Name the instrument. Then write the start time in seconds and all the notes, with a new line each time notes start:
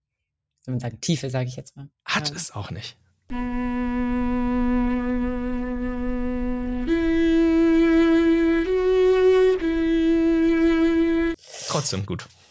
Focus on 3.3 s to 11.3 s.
viola
3.30 B3
6.87 E4
8.65 F#4
9.60 E4